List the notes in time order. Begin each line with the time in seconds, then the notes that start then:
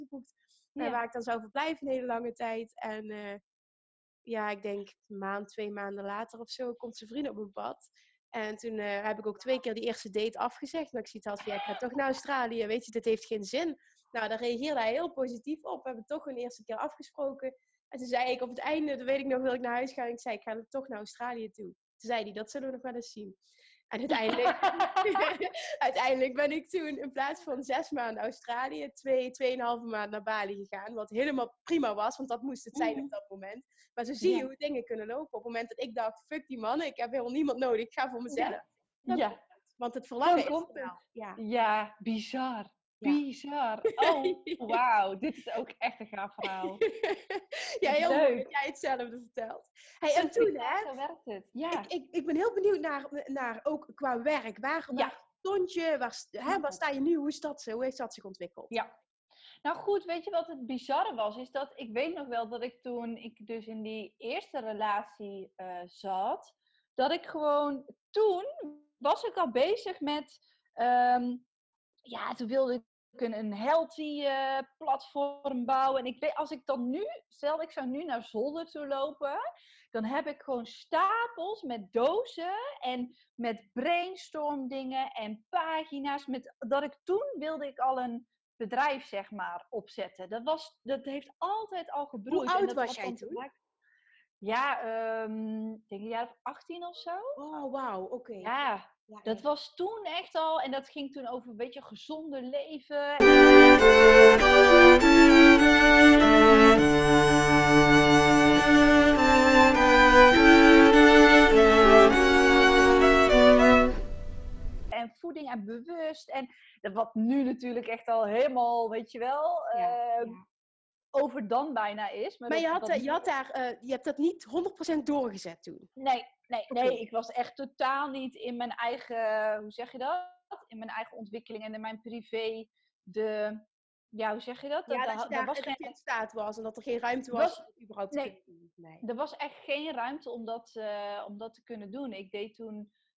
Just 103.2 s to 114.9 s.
103.20 B3 D4 G4 G5
103.78 A3 A4 C5 F#5
104.39 B3 G4 D5 G5
104.69 F4
104.99 C#4 E4 A4 A5
105.29 G5
105.58 D4 F#5
106.20 A3 E5
106.47 C#4
106.73 D3 D4 F#5
108.58 D4
109.15 C4 A5
109.74 B3 B4 G5
110.32 C#4 E4 A4
110.91 D4 F#5
111.51 A3 C#4 E5
111.82 G4
112.09 A#3 F#4 F#5
113.00 E5
113.29 B3 D5
113.58 E5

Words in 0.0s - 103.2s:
geboekt. Ja. waar ik dan zou verblijven een hele lange tijd. En ja, ik denk een maand, twee maanden later of zo, komt zijn vriend op mijn pad. En toen uh, heb ik ook twee keer die eerste date afgezegd. Maar ik zie het ja, ik ga toch naar Australië. Weet je, dit heeft geen zin. Nou, daar reageerde hij heel positief op. We hebben toch een eerste keer afgesproken. En toen zei ik op het einde, dan weet ik nog, wil ik naar huis gaan. Ik zei, ik ga toch naar Australië toe. Toen zei hij, dat zullen we nog wel eens zien. En uiteindelijk, uiteindelijk ben ik toen in plaats van zes maanden Australië, twee, tweeënhalve maand naar Bali gegaan. Wat helemaal prima was, want dat moest het zijn op mhm. dat moment. Maar zo zie je hoe dingen kunnen lopen. Op het moment dat ik dacht, fuck die mannen, ik heb helemaal niemand nodig, ik ga voor mezelf. Ja. ja. Want het verlangen is wel. Ja. ja, bizar. Bizar. Oh, wauw. Dit is ook echt een gaaf verhaal. ja, heel leuk dat jij hetzelfde vertelt. Hey, en toen, hè? Zo werkt het. Ja. Ik, ik, ik ben heel benieuwd naar, naar ook qua werk. Waar, ja. waar stond je? Waar, hè, waar sta je nu? Hoe, is dat, hoe heeft dat zich ontwikkeld? Ja. Nou goed, weet je wat het bizarre was? Is dat ik weet nog wel dat ik toen ik dus in die eerste relatie uh, zat, dat ik gewoon toen was ik al bezig met. Um, ja, toen wilde ik een, een healthy uh, platform bouwen. En ik weet, als ik dan nu, stel ik zou nu naar Zolder toe lopen, dan heb ik gewoon stapels met dozen en met brainstorm dingen en pagina's. Met, dat ik toen wilde ik al een bedrijf, zeg maar, opzetten. Dat, was, dat heeft altijd al gebroeid. Hoe oud was jij toen? Ja, um, ik denk een jaar of 18 of zo. Oh, wauw, oké. Ja, dat was toen echt al, en dat ging toen over een beetje gezonder leven